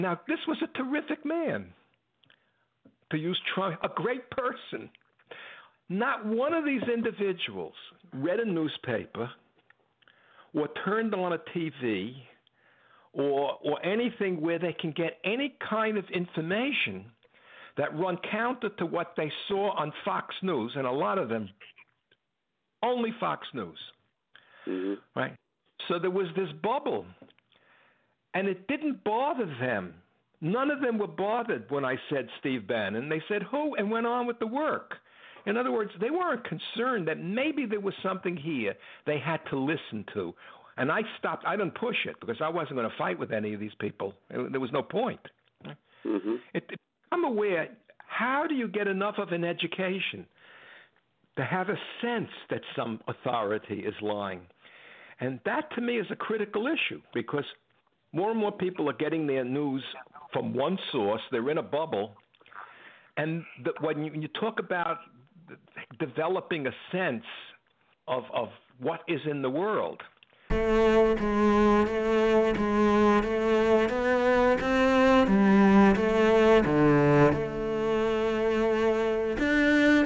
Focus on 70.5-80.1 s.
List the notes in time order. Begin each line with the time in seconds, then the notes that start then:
70.50 A3
71.19 G#3
71.86 A3
72.56 G#3
73.23 A3
73.89 B3
74.60 C4
75.27 G3
75.95 A3
76.65 D3
77.32 A3
79.38 D4